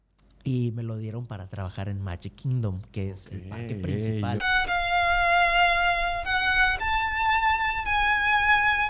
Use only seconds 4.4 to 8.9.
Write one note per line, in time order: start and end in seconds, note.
4.40 4.67 F#5
4.67 6.24 F5
6.24 6.77 F#5
6.79 7.85 A5
7.85 8.89 G#5